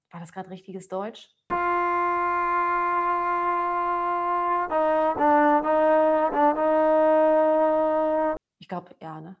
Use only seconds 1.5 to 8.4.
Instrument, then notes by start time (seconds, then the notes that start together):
trombone
1.50 F4
4.70 D#4
5.18 D4
5.63 D#4
6.32 D4
6.55 D#4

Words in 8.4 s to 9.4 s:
Ich glaube, ja, ne?